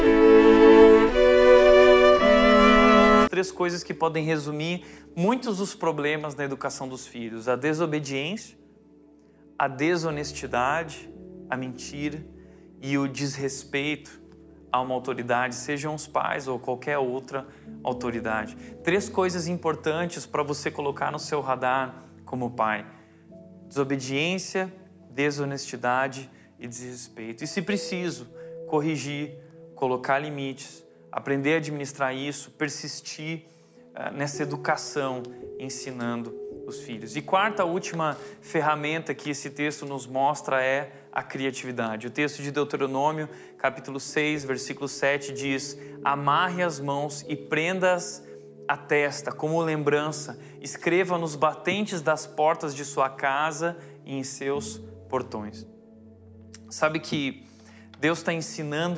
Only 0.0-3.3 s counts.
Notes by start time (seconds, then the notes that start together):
0.00 C#4 E4 A4
0.07 A3
1.07 B3 F#4 B4
1.14 D5
1.64 D5
2.19 G#3 B3 E5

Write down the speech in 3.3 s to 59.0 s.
três coisas que podem resumir muitos dos problemas na educação dos filhos: a desobediência, a desonestidade, a mentira e o desrespeito a uma autoridade, sejam os pais ou qualquer outra autoridade. Três coisas importantes para você colocar no seu radar como pai: desobediência, desonestidade e desrespeito. E se preciso, corrigir, colocar limites, aprender a administrar isso, persistir uh, nessa educação, ensinando os filhos. E quarta, última ferramenta que esse texto nos mostra é a criatividade. O texto de Deuteronômio, capítulo 6, versículo 7 diz: Amarre as mãos e prendas a testa como lembrança, escreva nos batentes das portas de sua casa e em seus portões. Sabe que Deus está ensinando